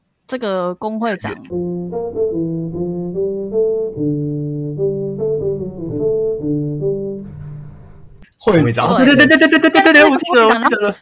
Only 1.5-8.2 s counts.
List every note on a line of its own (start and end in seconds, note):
1.50 1.91 F3
1.92 2.12 A#3
2.15 2.31 A3
2.31 2.72 E3
2.73 3.13 F3
3.13 3.51 G3
3.51 3.92 A3
3.96 4.77 D3
4.77 5.17 G3
5.18 5.38 A3
5.40 5.58 G3
5.58 5.78 F#3
5.78 5.88 E3
5.89 5.99 D3
5.99 6.39 A3
6.40 6.80 D3
6.80 7.21 G3